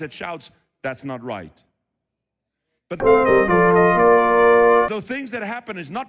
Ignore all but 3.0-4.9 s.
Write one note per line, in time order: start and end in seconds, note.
3.00 3.26 A3
3.00 3.47 C4
3.00 3.24 C5
3.00 3.25 F5
3.25 3.47 G3
3.25 3.48 A#4
3.25 3.48 D#5
3.47 3.94 F3
3.47 4.88 F4
3.47 3.95 A4
3.47 3.72 D5
3.74 3.98 D#5
3.94 4.88 A#3
3.94 4.88 A#4
3.94 4.88 D5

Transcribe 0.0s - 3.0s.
that shouts, that's not right. But